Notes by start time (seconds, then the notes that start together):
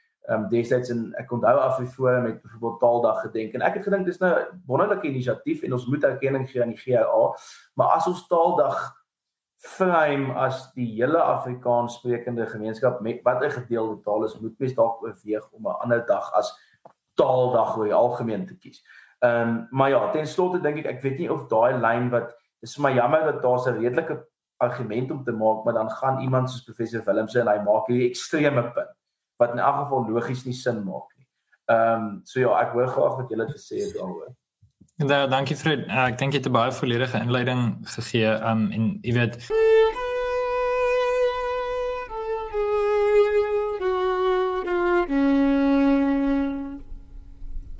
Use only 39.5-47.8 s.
39.50 A4
39.94 B4
42.08 A4
42.50 G#4
43.79 F#4
44.64 F4
45.07 C#4